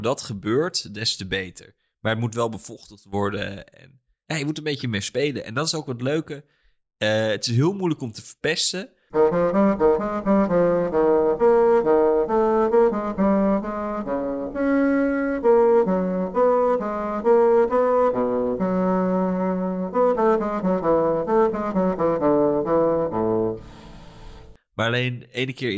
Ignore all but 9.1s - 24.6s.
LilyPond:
\new Staff \with { instrumentName = "bassoon" } { \time 4/4 \tempo 4 = 133 dis8 f8 g8 dis8 gis8 g8 f4 | dis4 ais4 dis4 a4 | ais8 gis8 g4 gis4 cis4 | cis'2 ais4 fis4 |
b4 gis4 ais4 b4 | b,4 fis2. | b8 a8 gis8 fis8 e4 a8 gis8 | fis8 e8 d4 e4 a,4 | }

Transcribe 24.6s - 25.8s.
Maar alleen de ene keer